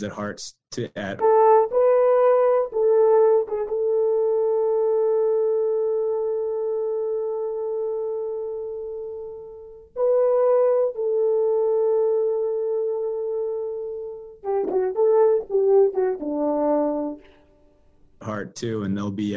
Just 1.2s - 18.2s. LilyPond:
\new Staff \with { instrumentName = "horn" } { \time 4/4 \tempo 4 = 120 a'4 b'2 a'4~ | a'8 gis'8 a'2.~ | a'1~ | a'1~ |
a'4. b'2 a'8~ | a'1~ | a'2~ a'8 g'8 fis'8 a'8~ | a'8 g'4 fis'8 d'2 | }